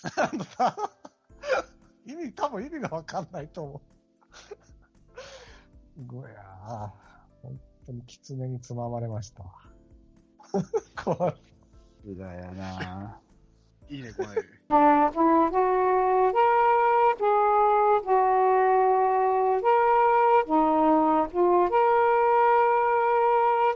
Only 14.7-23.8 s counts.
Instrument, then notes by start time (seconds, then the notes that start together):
saxophone
14.70 D4
15.13 E4
15.50 F#4
16.33 A#4
17.19 G#4
18.02 F#4
19.62 A#4
20.45 D#4
21.30 F4
21.69 A#4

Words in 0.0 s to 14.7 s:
意味、多分意味がわかんないと思う。すごいやー本当に狐につままれましたわ。こうだよな。いいね、これ。